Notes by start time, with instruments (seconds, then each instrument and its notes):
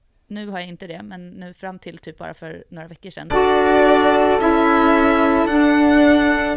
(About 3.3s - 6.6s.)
3.30 cello D4, saxophone F#4, horn A4, violin D5
4.39 cello C#4, saxophone E4, violin E5
5.45 cello D4, saxophone D4, violin F#5